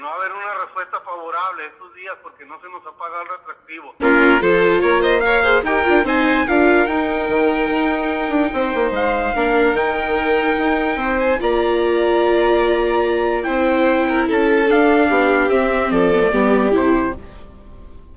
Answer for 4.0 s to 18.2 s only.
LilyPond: <<
  \new Staff \with { instrumentName = "trumpet" } { \time 4/4 \tempo 4 = 146 ais'4 c''4 cis''8 dis''8 f''4 | g''4 gis''4 f''4 g''4~ | g''1 | f''2 g''2~ |
g''4. gis''8 ais''2~ | ais''2. g''4~ | g''4 a''4 f''2 | e''4 d''2 c''4 | }
  \new Staff \with { instrumentName = "violin" } { \time 4/4 f'4 a'4 ais'8 c''8 cis''8 c''8 | ais'4 c''4 ais'2~ | ais'2. c''4~ | c''4 ais'2.~ |
ais'4 c''4 d''2~ | d''2. c''4~ | c''8 ais'8 a'2 g'4~ | g'4 a'4 g'2 | }
  \new Staff \with { instrumentName = "viola" } { \time 4/4 cis'4 f'2 ais'8 gis'8 | g'8 f'8 dis'4 f'4 dis'4~ | dis'1~ | dis'4 d'4 dis'2~ |
dis'2 f'2~ | f'2. e'4~ | e'2 d'2 | c'4. b16 a16 b4 e'4 | }
  \new Staff \with { instrumentName = "bassoon" } { \time 4/4 ais4 f4 ais2 | dis'8 d'8 c'4 d'4 dis'4 | dis4 dis'4. d'8 c'8 ais8 | gis4 ais4 dis2 |
dis'4 c'4 ais2~ | ais2. c'4~ | c'4 cis'4 d'4 b4 | c'4 f4 g4 c4 | }
>>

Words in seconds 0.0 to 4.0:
no haber una respuesta favorable estos días porque no se nos ha pagado el retractivo,